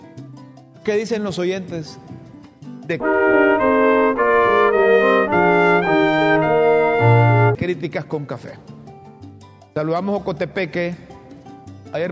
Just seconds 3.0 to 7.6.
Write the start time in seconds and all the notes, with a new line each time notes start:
3.00 D#4 G4 A#4
3.30 D4
3.58 C4 A4 C5
4.15 A#3 F4 A#4 D5
4.45 G#3
4.71 G3 A#3 D#5
5.00 C4
5.26 F3 D4 G#4 F5
5.81 D#3 D#4 G4 G5
6.17 G#4
6.41 A#3 A#4 F5
6.98 A#2 D4
7.27 G#4